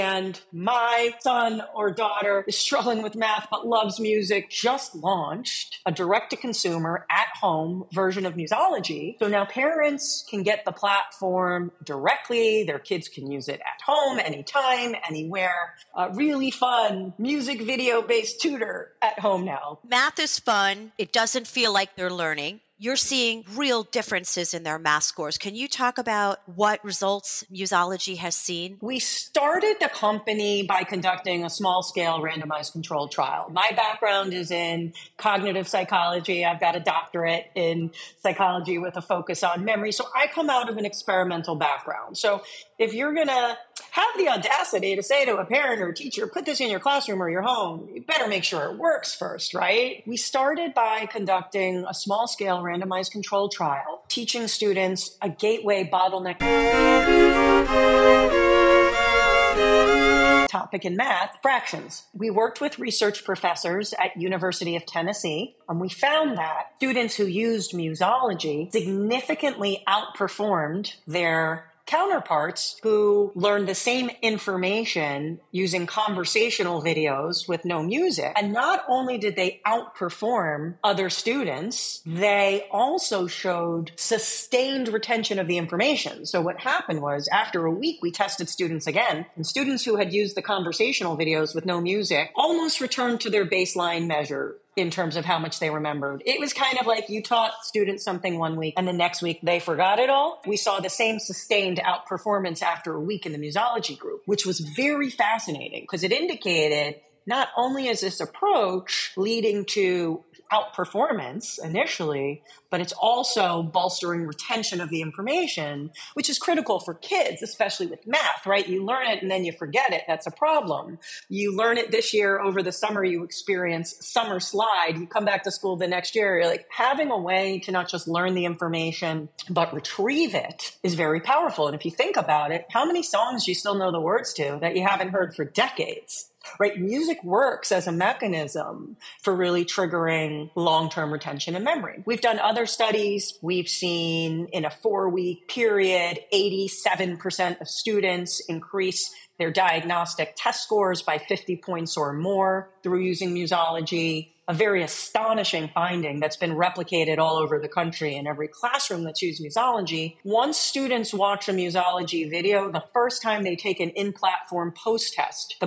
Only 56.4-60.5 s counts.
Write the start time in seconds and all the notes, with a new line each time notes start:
56.40 A#3 C#4 A#4 F5
56.71 C4 D#4
57.03 C#4 F4 G#4
57.32 G4 A#4
57.65 C4 G#4 C5 D#5
58.28 A#3 F4 A#4 C#5
58.92 C#5 F5
59.24 G#4
59.54 C4 G#4 D#5
59.86 C#4 F5
60.17 C#5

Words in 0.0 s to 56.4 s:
And my son or daughter is struggling with math but loves music, just launched a direct to consumer at home version of Musology. So now parents can get the platform directly. Their kids can use it at home, anytime, anywhere. Uh, really really fun music video based tutor at home now. Math is fun. It doesn't feel like they're learning you're seeing real differences in their math scores. Can you talk about what results Musology has seen? We started the company by conducting a small scale randomized controlled trial. My background is in cognitive psychology. I've got a doctorate in psychology with a focus on memory. So I come out of an experimental background. So if you're going to have the audacity to say to a parent or a teacher, put this in your classroom or your home, you better make sure it works first, right? We started by conducting a small scale randomized control trial, teaching students a gateway bottleneck